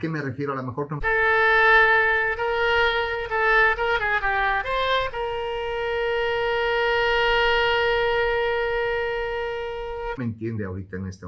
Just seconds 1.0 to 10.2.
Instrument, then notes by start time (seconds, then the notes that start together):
oboe
1.02 A4
2.37 A#4
3.30 A4
3.77 A#4
3.99 G#4
4.21 G4
4.63 C5
5.12 A#4